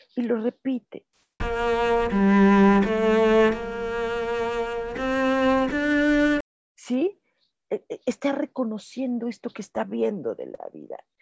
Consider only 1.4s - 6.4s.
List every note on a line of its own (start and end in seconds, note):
1.40 2.10 A#3
2.11 2.82 G3
2.84 3.52 A3
3.52 4.95 A#3
4.97 5.68 C4
5.71 6.41 D4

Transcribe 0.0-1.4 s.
y lo repite,